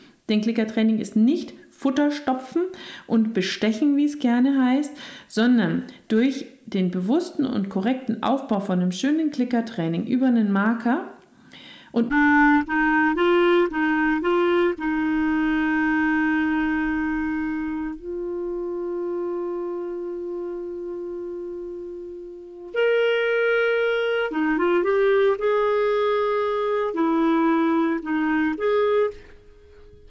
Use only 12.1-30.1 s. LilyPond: \new Staff \with { instrumentName = "clarinet" } { \time 4/4 \tempo 4 = 113 d'4 dis'4 f'4 dis'4 | f'4 dis'2.~ | dis'2. f'4~ | f'1~ |
f'1 | ais'2. dis'8 f'8 | g'4 gis'2. | e'2 dis'4 gis'4 | }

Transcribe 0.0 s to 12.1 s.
Denn Klickertraining ist nicht Futterstopfen und Bestechen, wie es gerne heißt, sondern durch den bewussten und korrekten Aufbau von einem schönen Klickertraining über einen Marker und